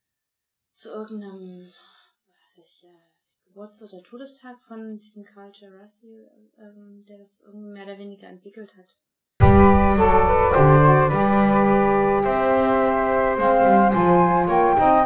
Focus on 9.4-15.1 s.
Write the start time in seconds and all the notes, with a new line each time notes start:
9.40 G3 G4 B4 D5
9.96 F#3 A4
10.26 B4
10.51 D3 G4 C5
10.81 F#4
11.08 G3 G4 B4
12.23 C4 C5 E5
13.37 G#3 C4 F5
13.65 G3
13.89 F3 F4 G#5
14.46 A#3 C#5 G5
14.75 C4 D#4 D#5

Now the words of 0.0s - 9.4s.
zu irgendeinem, was ich, äh, Geburts- oder Todestag von diesem Carl Gerasi, ähm, der das irgendwie mehr oder weniger entwickelt hat,